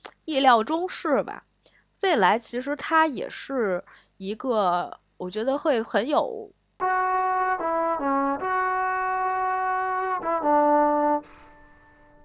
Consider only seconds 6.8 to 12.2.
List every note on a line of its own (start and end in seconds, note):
6.80 7.59 F#4
7.59 7.99 E4
7.99 8.39 C#4
8.40 10.21 F#4
10.22 10.41 E4
10.41 11.22 D4